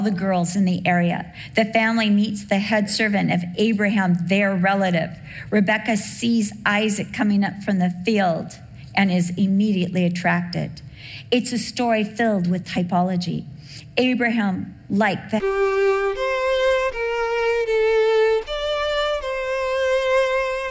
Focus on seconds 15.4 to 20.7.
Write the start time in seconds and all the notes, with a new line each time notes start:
15.40 G4
16.15 C5
16.92 A#4
17.66 A4
18.47 D5
19.20 C5